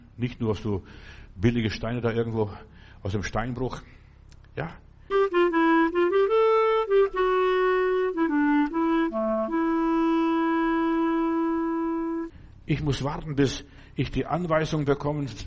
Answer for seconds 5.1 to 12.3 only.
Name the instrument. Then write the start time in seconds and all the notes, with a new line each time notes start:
clarinet
5.10 G4
5.31 F4
5.50 E4
5.92 F4
6.10 G4
6.28 A4
6.87 G4
7.13 F#4
8.13 E4
8.28 D4
8.70 E4
9.09 A3
9.48 E4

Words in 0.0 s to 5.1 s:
nicht nur aus so billige Steine da irgendwo aus dem Steinbruch. Ja,